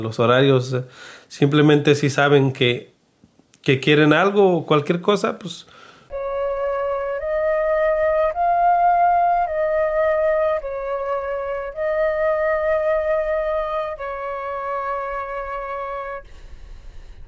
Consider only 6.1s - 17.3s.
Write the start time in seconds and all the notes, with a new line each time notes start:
6.10 C#5
7.19 D#5
8.33 F5
9.47 D#5
10.60 C#5
11.73 D#5
13.97 C#5